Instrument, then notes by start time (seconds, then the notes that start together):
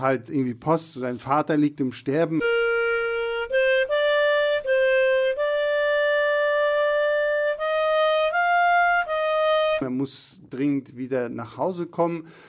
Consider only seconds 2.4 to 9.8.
clarinet
2.40 A#4
3.49 C5
3.88 D5
4.64 C5
5.36 D5
7.58 D#5
8.31 F5
9.06 D#5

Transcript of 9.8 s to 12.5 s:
er muss dringend wieder nach Hause kommen.